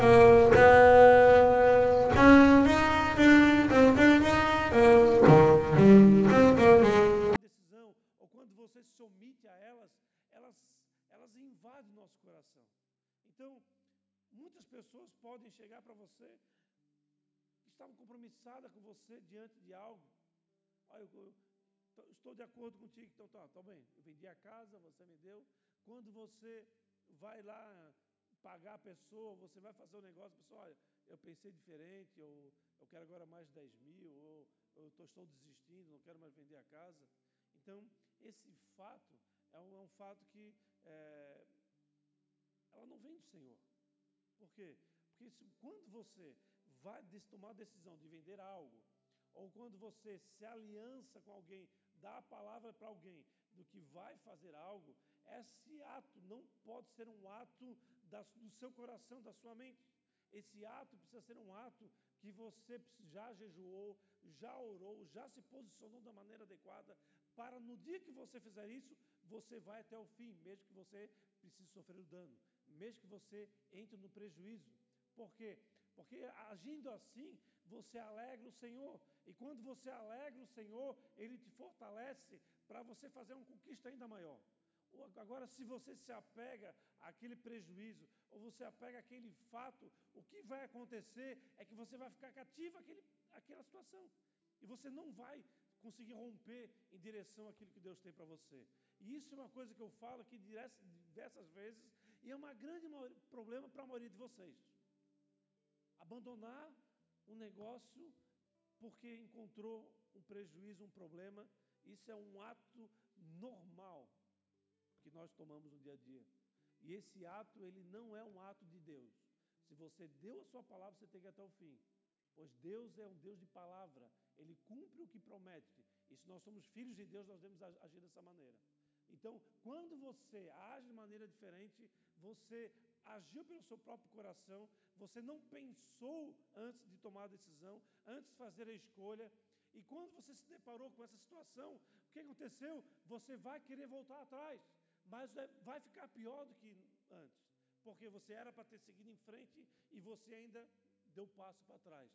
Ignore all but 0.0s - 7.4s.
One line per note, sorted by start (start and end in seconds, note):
0.00 0.52 A#3
0.55 2.11 B3
2.16 2.65 C#4
2.65 3.17 D#4
3.17 3.69 D4
3.70 3.96 C4
3.97 4.21 D4
4.21 4.71 D#4
4.71 5.24 A#3
5.27 5.76 D#3
5.76 6.28 G3
6.30 6.56 C4
6.57 6.82 A#3
6.82 7.34 G#3